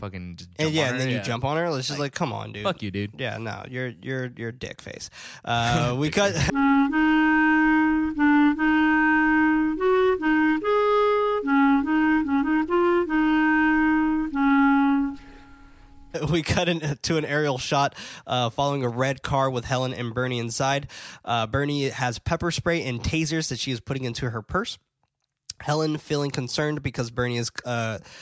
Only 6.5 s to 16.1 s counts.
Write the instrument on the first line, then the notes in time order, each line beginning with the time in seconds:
clarinet
6.50 C#4
6.89 D#4
8.15 D4
8.55 D#4
9.76 F#4
10.18 D#4
10.61 G#4
11.42 C#4
11.82 D#4
12.24 C#4
12.42 D#4
12.68 F4
13.05 D#4
14.31 C#4